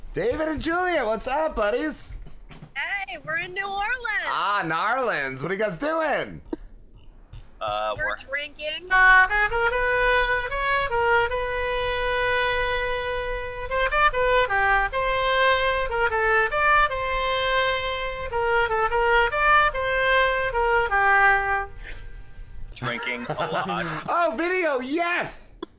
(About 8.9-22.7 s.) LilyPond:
\new Staff \with { instrumentName = "oboe" } { \time 4/4 \tempo 4 = 150 fis'4 gis'8 ais'8 b'2 | cis''4 ais'4 b'2~ | b'1 | c''8 d''8 b'4 g'4 c''4~ |
c''4. ais'8 a'4 d''4 | c''2.~ c''8 ais'8~ | ais'8 a'8 ais'4 d''4 c''4~ | c''4 ais'4 g'2 | }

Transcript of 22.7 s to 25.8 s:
drinking a lot. Oh, video, yes!